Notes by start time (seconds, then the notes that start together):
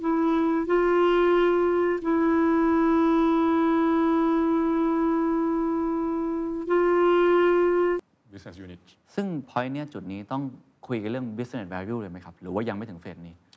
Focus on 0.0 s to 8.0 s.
0.00 E4
0.66 F4
2.02 E4
6.67 F4